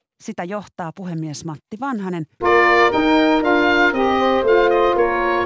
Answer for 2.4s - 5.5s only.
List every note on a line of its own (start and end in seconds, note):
2.40 2.92 A#3
2.40 2.90 F4
2.40 4.19 A#4
2.40 2.91 D5
2.90 3.41 D#4
2.90 3.43 G5
3.41 3.92 D4
3.41 3.92 F4
3.41 3.93 F5
3.92 4.42 C4
3.92 4.44 G4
3.92 4.45 D#5
4.19 4.95 C5
4.42 4.93 A3
4.42 5.46 F4
4.42 4.70 F5
4.70 4.95 D#5
4.95 5.46 A#3
4.95 5.46 A#4
4.95 5.46 C#5